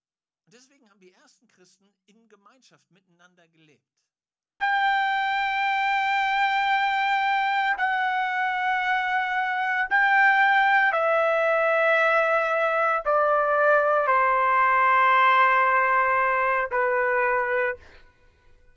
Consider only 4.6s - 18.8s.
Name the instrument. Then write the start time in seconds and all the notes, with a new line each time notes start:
trumpet
4.60 G5
7.77 F#5
9.90 G5
10.92 E5
13.04 D5
14.07 C5
16.71 B4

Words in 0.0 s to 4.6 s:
Und deswegen haben die ersten Christen in Gemeinschaft miteinander gelebt.